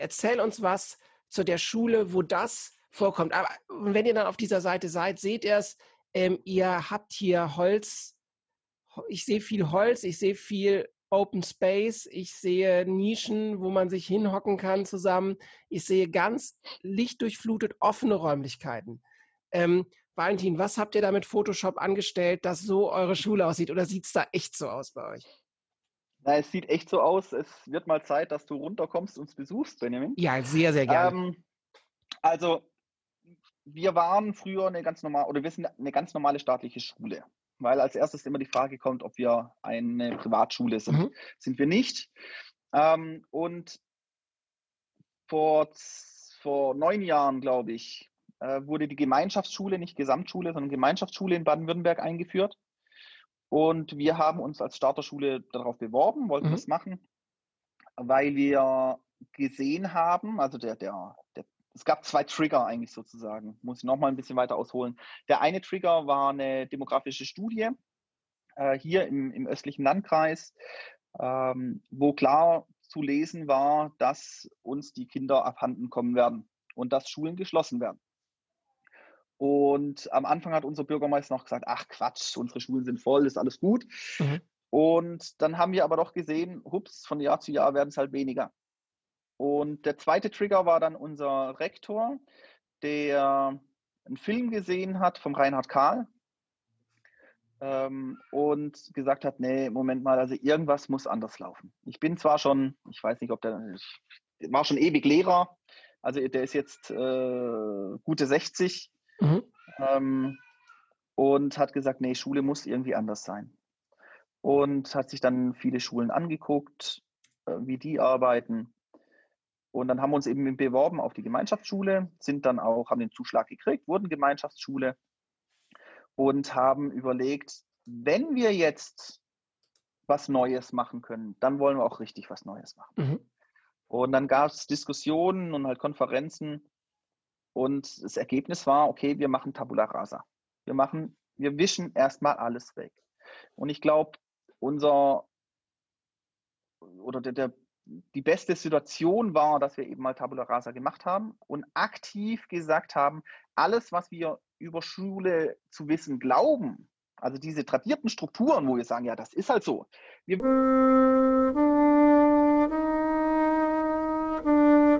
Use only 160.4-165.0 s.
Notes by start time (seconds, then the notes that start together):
160.40 C4
161.53 D4
162.69 D#4
164.43 D4